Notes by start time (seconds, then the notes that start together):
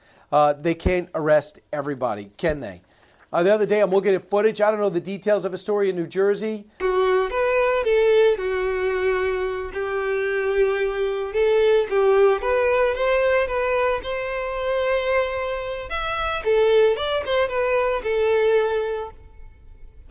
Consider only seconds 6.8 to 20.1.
6.80 F#4
7.30 B4
7.83 A4
8.37 F#4
9.73 G4
11.33 A4
11.89 G4
12.41 B4
12.95 C5
13.47 B4
14.02 C5
15.89 E5
16.44 A4
16.96 D5
17.25 C5
17.48 B4
18.03 A4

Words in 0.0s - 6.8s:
uh, they can't arrest everybody, can they? Uh, the other day, I'm looking at footage. I don't know the details of a story in New Jersey.